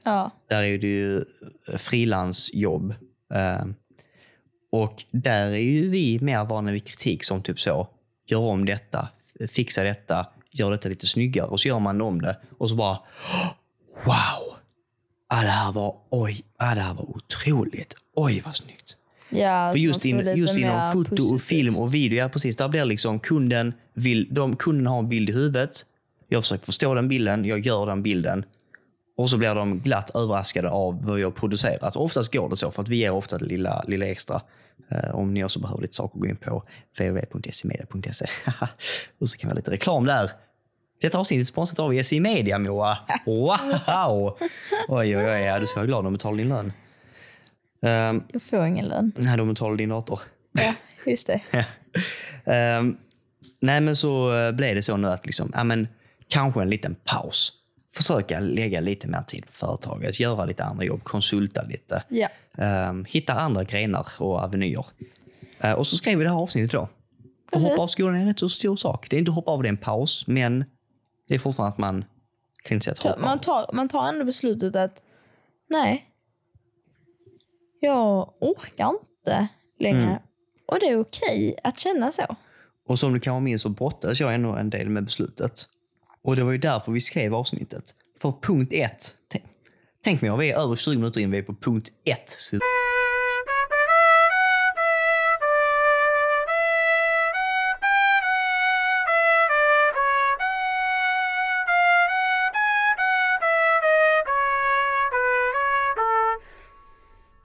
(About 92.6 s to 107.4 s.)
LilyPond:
\new Staff \with { instrumentName = "trumpet" } { \time 4/4 \tempo 4 = 139 b'2 cis''8 d''8 e''4 | fis''4 e''4. d''4.~ | d''4 e''2 fis''4 | g''4 fis''2 e''4 |
d''4 cis''4 fis''2~ | fis''4 f''4 fis''4 gis''4 | fis''4 e''4 dis''4 cis''4~ | cis''4 b'4 cis''4 a'4 | }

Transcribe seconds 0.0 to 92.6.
Ja. Där är det ju frilansjobb. Eh, och där är ju vi mer vana vid kritik som typ så, gör om detta, fixa detta, gör detta lite snyggare. Och så gör man om det och så bara, wow! ah, det här var, oj, ah, det här var otroligt. Oj, vad snyggt. Ja, För just, in, just inom foto och positivt. film och video, ja precis, där blir liksom kunden, vill, de, kunden har en bild i huvudet. Jag försöker förstå den bilden, jag gör den bilden. Och så blir de glatt överraskade av vad vi har producerat. Och oftast går det så, för att vi ger ofta det lilla, lilla extra. Eh, om ni också behöver lite saker, gå in på www.semedia.se. och så kan vi ha lite reklam där. Detta avsnitt är sponsrat av SE Media, Moa. Wow! Oj, oj, oj. Du ska vara glad de betalar din lön. Um, Jag får ingen lön. nej, de betalar din dator. Ja, just det. Ehm, nej, men så eh, blev det så nu att liksom, ja, men, kanske en liten paus. Försöka lägga lite mer tid på företaget, göra lite andra jobb, konsulta lite. Ja. Ehm, hitta andra grenar och avenyer. Eh, och så skrev vi det här avsnittet då. Precis. hoppa av skolan är en rätt så stor sak. Det är inte att hoppa av, det är en paus, men det är fortfarande att man till sätt hoppar. Man tar, man tar ändå beslutet att nej, jag orkar inte längre. Mm. Och det är okej att känna så. Och som du kanske minns så brottades jag ändå en del med beslutet. Och det var ju därför vi skrev avsnittet. För punkt ett, tänk, tänk mig, vi är över 20 minuter in, vi är på punkt ett, så vi